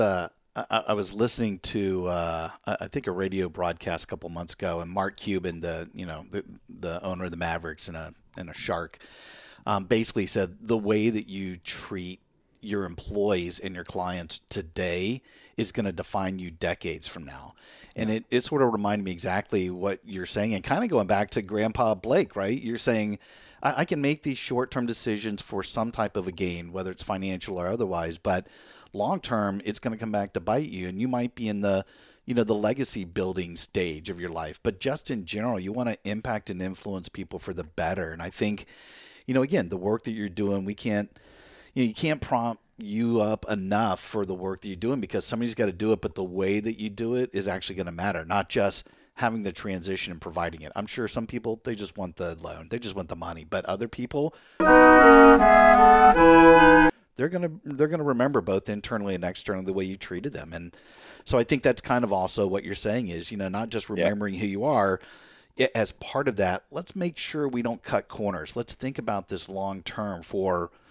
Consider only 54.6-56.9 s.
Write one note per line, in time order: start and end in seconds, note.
54.60 55.01 B3
54.60 54.99 D#4
54.60 55.39 F#4
54.60 55.36 D#5
54.99 55.37 A#3
54.99 55.37 C#4
55.37 56.13 G#3
55.37 56.13 B3
55.37 55.77 G#4
55.37 55.74 E5
55.74 56.14 A4
55.74 56.12 F#5
56.14 56.90 E3
56.14 56.52 E4
56.14 56.90 B4
56.14 56.90 G#5
56.54 56.90 D#4